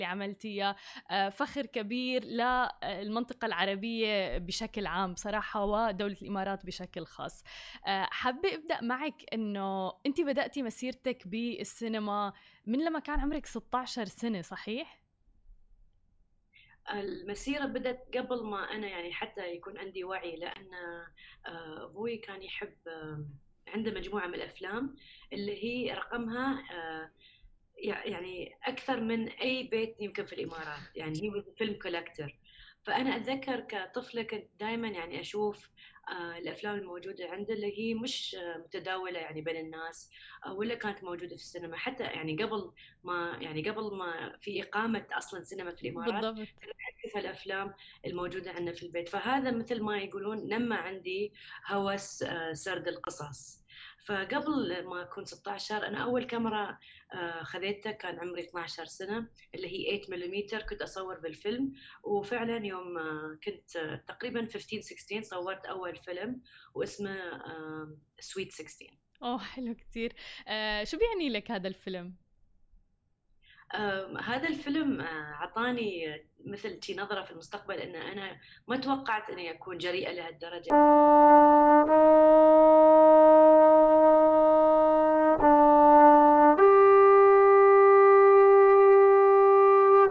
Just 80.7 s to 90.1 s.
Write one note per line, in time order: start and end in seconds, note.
80.70 81.86 D4
81.86 85.39 D#4
85.41 86.57 D4
86.57 90.10 G4